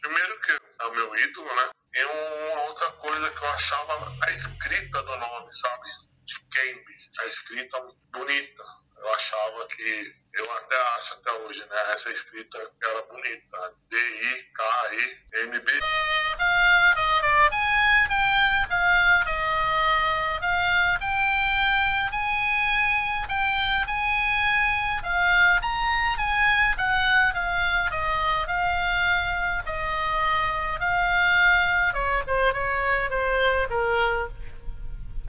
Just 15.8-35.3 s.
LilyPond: \new Staff \with { instrumentName = "oboe" } { \time 4/4 \tempo 4 = 104 dis''4 f''4 dis''8 d''8 gis''4 | g''4 f''4 dis''2 | f''4 g''2 gis''4~ | gis''4 g''4 gis''2 |
f''4 ais''4 gis''4 fis''4 | f''4 dis''4 f''2 | dis''2 f''2 | cis''8 c''8 cis''4 c''4 ais'4 | }